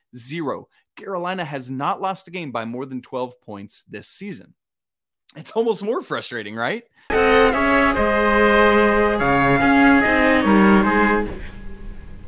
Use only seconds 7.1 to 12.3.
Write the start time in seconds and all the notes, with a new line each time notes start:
7.10 C4 A4 D#5 F#5
7.52 C#4 G#4 C#5 E5
7.94 G#3 C5 D#5
9.18 C#3 C#5 F5
9.59 C#4 G#4
10.01 C4 D#4 D#5
10.41 G3 A#4 C#5
10.82 G#3 G#4 C5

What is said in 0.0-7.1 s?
zero. Carolina has not lost a game by more than 12 points this season. It's almost more frustrating, right?